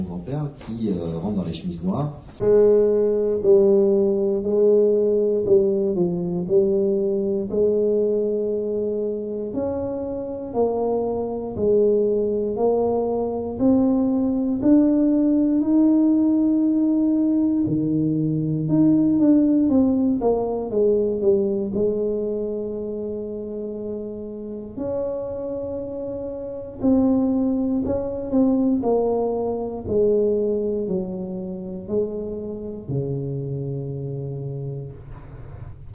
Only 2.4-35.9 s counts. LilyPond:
\new Staff \with { instrumentName = "tuba" } { \time 4/4 \tempo 4 = 59 gis4 g4 gis4 g8 f8 | g4 gis2 cis'4 | ais4 gis4 ais4 c'4 | d'4 dis'2 dis4 |
dis'8 d'8 c'8 ais8 gis8 g8 gis4~ | gis2 cis'2 | c'4 cis'8 c'8 ais4 gis4 | fis4 gis4 cis2 | }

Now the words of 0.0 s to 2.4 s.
grand-père qui euh, rentre dans les chemises noires